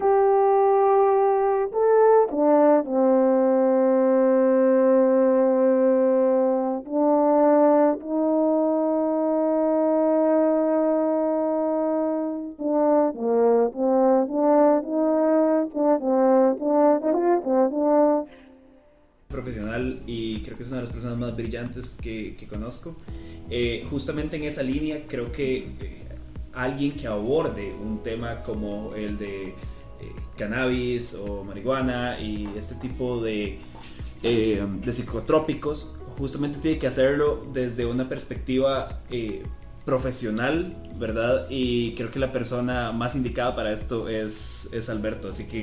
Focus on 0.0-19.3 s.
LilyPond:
\new Staff \with { instrumentName = "horn" } { \time 4/4 \tempo 4 = 105 g'2. a'4 | d'4 c'2.~ | c'1 | d'2 dis'2~ |
dis'1~ | dis'2 d'4 ais4 | c'4 d'4 dis'4. d'8 | c'4 d'8. dis'16 f'8 c'8 d'4 | }